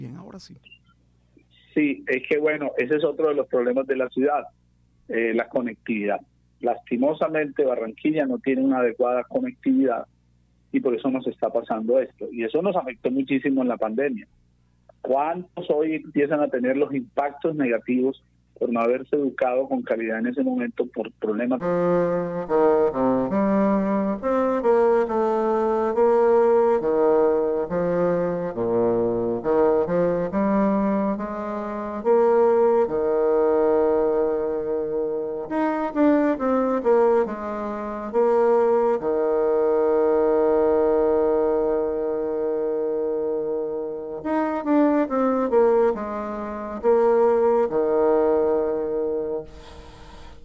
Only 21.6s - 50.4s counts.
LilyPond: \new Staff \with { instrumentName = "bassoon" } { \time 4/4 \tempo 4 = 69 f4 dis8 c8 g4 c'8 ais8 | a4 ais4 dis4 f4 | ais,4 dis8 f8 g4 gis4 | ais4 dis2. |
dis'8 d'8 c'8 ais8 gis4 ais4 | dis1~ | dis2 dis'8 d'8 c'8 ais8 | gis4 ais4 dis2 | }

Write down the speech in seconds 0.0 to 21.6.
bien, ahora sí. Sí, es que bueno, ese es otro de los problemas de la ciudad, eh, la conectividad. Lastimosamente Barranquilla no tiene una adecuada conectividad y por eso nos está pasando esto. Y eso nos afectó muchísimo en la pandemia. ¿Cuántos hoy empiezan a tener los impactos negativos por no haberse educado con calidad en ese momento por problemas